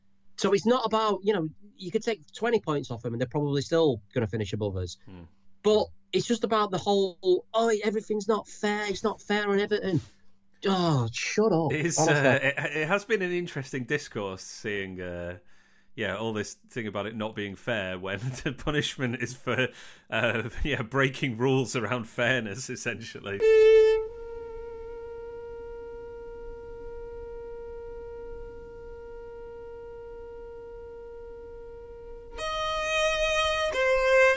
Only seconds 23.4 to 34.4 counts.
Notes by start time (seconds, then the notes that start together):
23.40 A4
24.07 A#4
32.38 D#5
33.73 C5